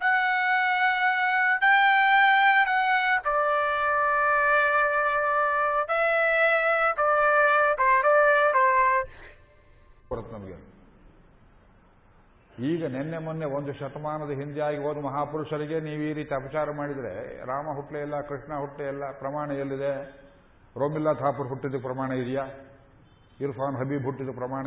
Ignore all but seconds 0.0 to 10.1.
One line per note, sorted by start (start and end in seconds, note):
0.00 1.60 F#5
1.60 2.66 G5
2.66 3.19 F#5
3.24 5.88 D5
5.88 6.95 E5
6.96 7.77 D5
7.78 8.03 C5
8.03 8.53 D5
8.53 9.07 C5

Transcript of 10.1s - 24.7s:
ಬರುತ್ತೆ ನಮಗೆ. ಈಗ ನಿನ್ನೆ ಮೊನ್ನೆ ಒಂದು ಶತಮಾನದ ಹಿಂದೆ ಆಗಿ ಹೋದ ಮಹಾಪುರುಷರಿಗೆ ನೀವು ಈ ರೀತಿ ಅಪಚಾರ ಮಾಡಿದರೆ, ರಾಮ ಹುಟ್ಟಲೇ ಇಲ್ಲ, ಕೃಷ್ಣ ಹುಟ್ಟಲೇ ಇಲ್ಲ, ಪ್ರಮಾಣ ಎಲ್ಲಿದೆ? ರೋಮಿಲ್ಲಾ ಥಾಪುರ್ ಹುಟ್ಟಿದ ಪ್ರಮಾಣ ಇದೆಯಾ? ಇರ್ಫಾನ್ ಹಬೀಬ್ ಹುಟ್ಟಿದ ಪ್ರಮಾಣ